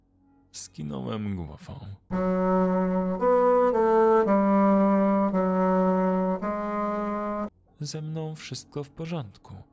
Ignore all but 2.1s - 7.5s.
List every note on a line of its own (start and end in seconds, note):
2.11 3.18 F#3
3.18 3.72 B3
3.72 4.25 A3
4.25 5.31 G3
5.31 6.39 F#3
6.41 7.48 G#3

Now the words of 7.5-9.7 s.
Ze mną wszystko w porządku.